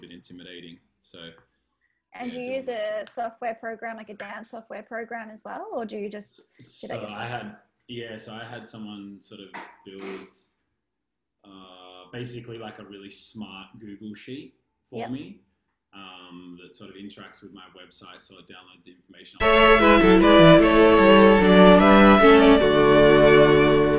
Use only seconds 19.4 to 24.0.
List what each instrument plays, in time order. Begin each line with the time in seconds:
19.40 cello A3, viola A4, violin C#5 E5
19.79 cello G#3, viola E4, violin B4
20.00 cello F#3, violin A4
20.19 cello G#3, violin B4 D5
20.39 cello E3
20.57 cello A3, violin A4 C#5
20.98 cello G3
21.40 cello F#3, viola D4, violin D5
21.79 cello G3, violin B4 E5
22.19 cello A3, viola C#4, violin A4
22.39 violin D5
22.59 cello D3, viola A3, violin F#4